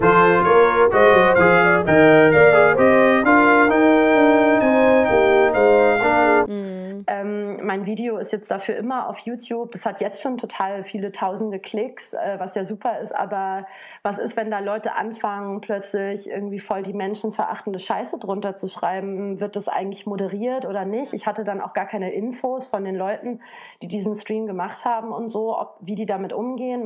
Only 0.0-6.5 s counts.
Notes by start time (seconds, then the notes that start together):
0.00 F3 F4 A4 C5
0.43 A#3 A#4 C#5
0.90 G#3 F#4 C5 D#5
1.12 F#3
1.34 F3 G#4 F5
1.64 D5
1.85 D#3 A#4 D#5 G5
2.31 A#3 D5 F5
2.53 G#4
2.73 C4 G4 C5 D#5
3.23 D4 F4 A#4 F5
3.68 D#4 G5
4.14 D4
4.60 C4 C5 G#5
5.05 A#3 G4 G5
5.52 G#3 C5 F5
6.00 A#3 D4 A#4
6.23 G#4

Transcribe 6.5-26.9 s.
Mhm. Ähm, mein Video ist jetzt dafür immer auf YouTube. Das hat jetzt schon total viele tausende Klicks, äh, was ja super ist. Aber was ist, wenn da Leute anfangen, plötzlich irgendwie voll die menschenverachtende Scheiße drunter zu schreiben? Wird das eigentlich moderiert oder nicht? Ich hatte dann auch gar keine Infos von den Leuten, die diesen Stream gemacht haben und so, ob, wie die damit umgehen.